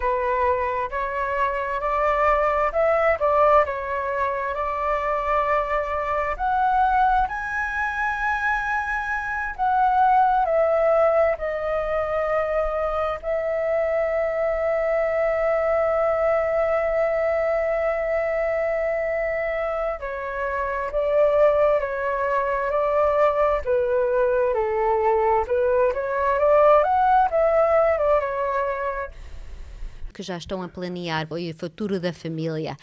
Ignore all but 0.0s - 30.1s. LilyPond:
\new Staff \with { instrumentName = "flute" } { \time 4/4 \tempo 4 = 66 b'4 cis''4 d''4 e''8 d''8 | cis''4 d''2 fis''4 | gis''2~ gis''8 fis''4 e''8~ | e''8 dis''2 e''4.~ |
e''1~ | e''2 cis''4 d''4 | cis''4 d''4 b'4 a'4 | b'8 cis''8 d''8 fis''8 e''8. d''16 cis''4 | }